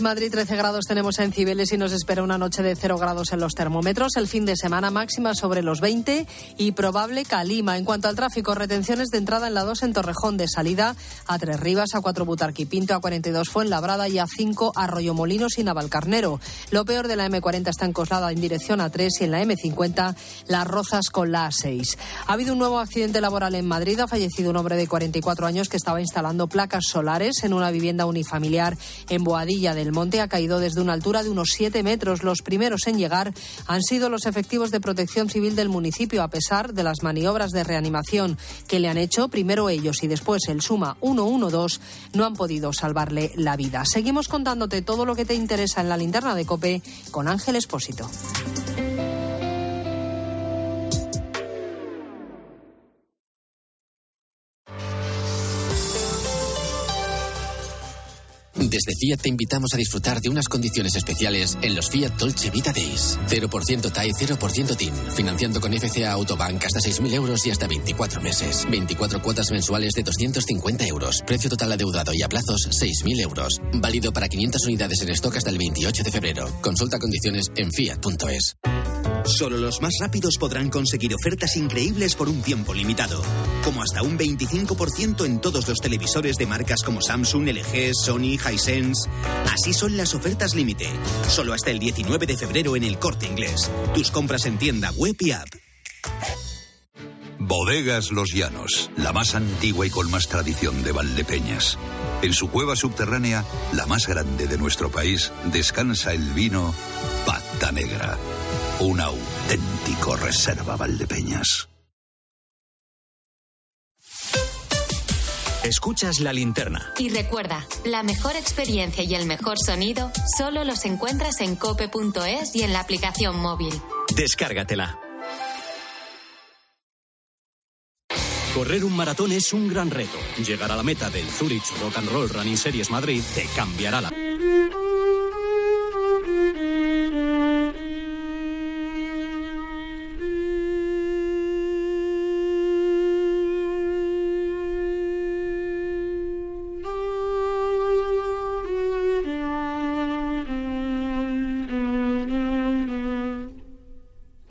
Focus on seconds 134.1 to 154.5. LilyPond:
\new Staff \with { instrumentName = "viola" } { \time 4/4 \tempo 4 = 99 dis'8 f'8 g'4 gis'4 g'8 f'8 | dis'4 d'4 dis'2~ | dis'2 f'2~ | f'1~ |
f'1~ | f'4 g'2. | fis'4 d'2 c'4~ | c'4 b4 c'4 b4 | }